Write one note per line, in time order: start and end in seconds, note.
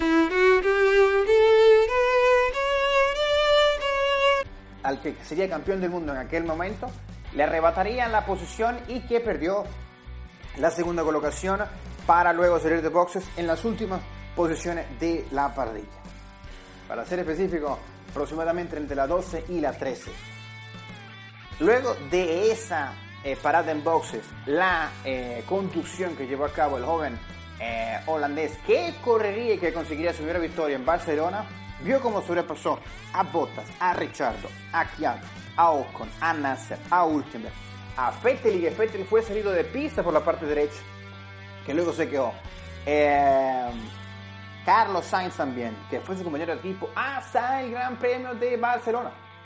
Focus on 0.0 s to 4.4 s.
0.00 0.30 E4
0.30 0.61 F#4
0.62 1.25 G4
1.26 1.88 A4
1.88 2.51 B4
2.53 3.14 C#5
3.14 3.78 D5
3.80 4.43 C#5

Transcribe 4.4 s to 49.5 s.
al que sería campeón del mundo en aquel momento le arrebataría la posición y que perdió la segunda colocación para luego salir de boxes en las últimas posiciones de la parrilla. Para ser específico, aproximadamente entre la 12 y la 13. Luego de esa eh, parada en boxes, la eh, conducción que llevó a cabo el joven eh, holandés que correría y que conseguiría su primera victoria en Barcelona, vio cómo sobrepasó a Bottas, a Richardo, a Kiat, a Ocon, a Nasser, a Ulkenberg, a Vettel y que Vettel fue salido de pista por la parte derecha, que luego se quedó. Eh, Carlos Sainz también, que fue su compañero de equipo hasta el Gran Premio de Barcelona,